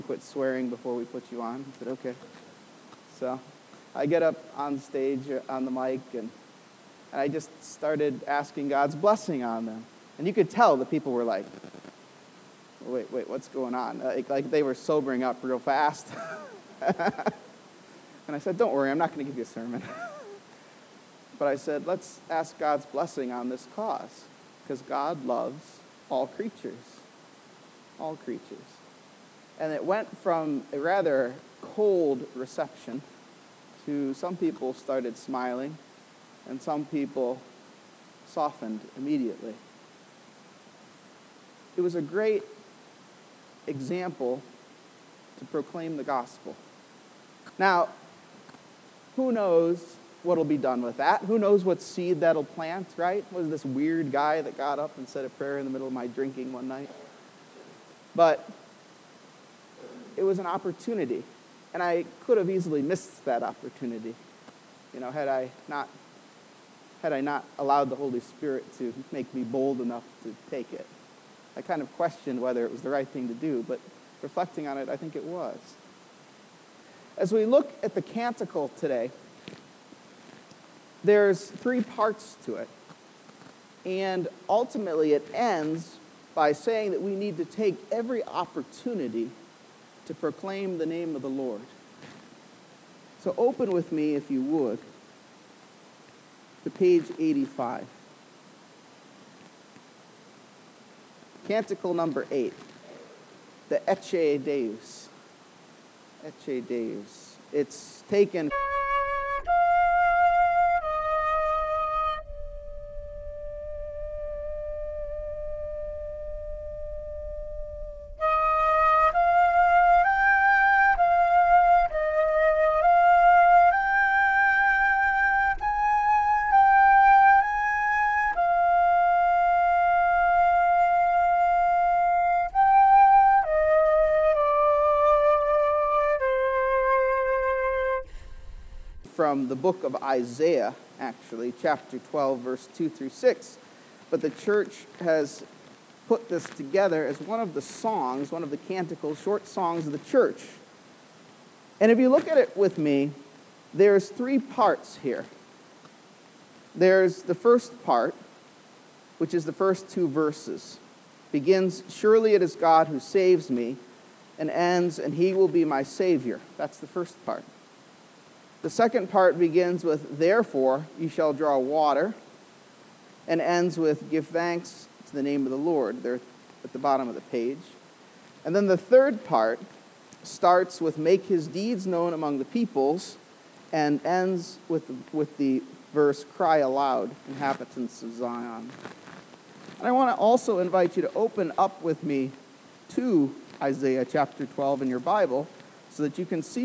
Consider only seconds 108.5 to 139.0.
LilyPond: \new Staff \with { instrumentName = "flute" } { \time 4/4 \tempo 4 = 65 cis''4 f''4. dis''4. | d''1~ | d''2~ d''8 dis''4 f''8~ | f''8 g''4 f''4 dis''4 f''8~ |
f''8 g''2 gis''4 g''8~ | g''8 gis''4 f''2~ f''8~ | f''2 g''4 dis''4 | d''2 c''2 | }